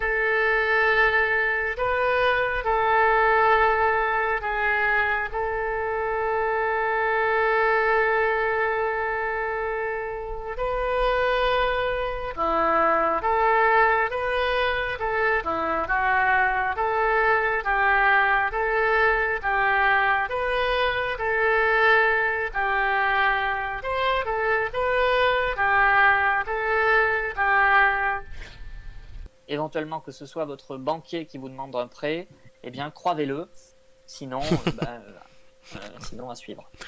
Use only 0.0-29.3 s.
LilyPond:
\new Staff \with { instrumentName = "oboe" } { \time 4/4 \tempo 4 = 68 a'2 b'4 a'4~ | a'4 gis'4 a'2~ | a'1 | b'2 e'4 a'4 |
b'4 a'8 e'8 fis'4 a'4 | g'4 a'4 g'4 b'4 | a'4. g'4. c''8 a'8 | b'4 g'4 a'4 g'4 | }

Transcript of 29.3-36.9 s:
éventuellement que ce soit votre banquier qui vous demande un prêt, eh bien croivez-le. Sinon, euh, bah, euh, euh, sinon à suivre.